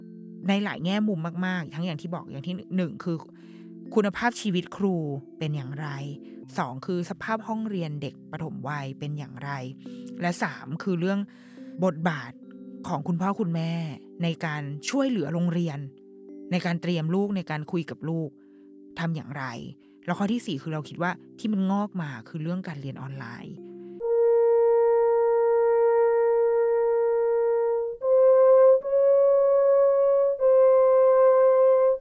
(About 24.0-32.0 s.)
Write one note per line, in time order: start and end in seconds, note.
24.00 28.00 A#4
28.01 28.81 C5
28.81 30.39 C#5
30.39 31.99 C5